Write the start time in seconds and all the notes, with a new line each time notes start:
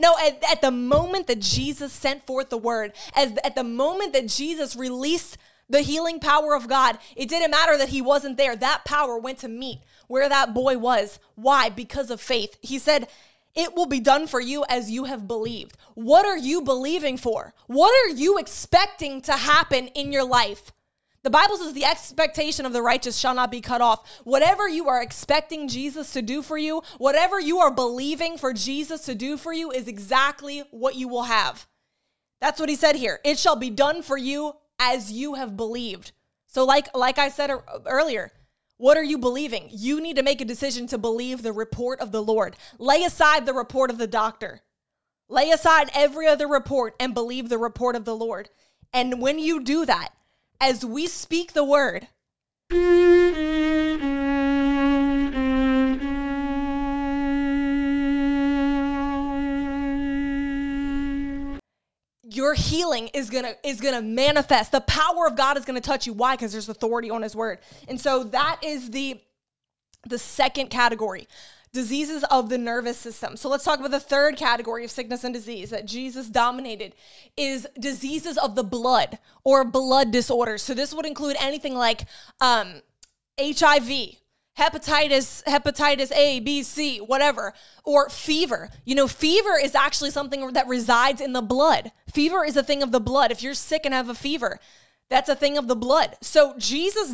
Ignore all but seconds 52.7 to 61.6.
52.71 F4
53.32 D#4
53.99 C#4
55.33 C4
55.99 C#4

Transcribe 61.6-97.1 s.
your healing is gonna is gonna manifest. The power of God is gonna touch you. Why? Because there's authority on His word. And so that is the the second category diseases of the nervous system. So let's talk about the third category of sickness and disease that Jesus dominated is diseases of the blood or blood disorders. So this would include anything like um, HIV, hepatitis, hepatitis A, B, C, whatever, or fever. You know, fever is actually something that resides in the blood. Fever is a thing of the blood. If you're sick and have a fever, that's a thing of the blood. So Jesus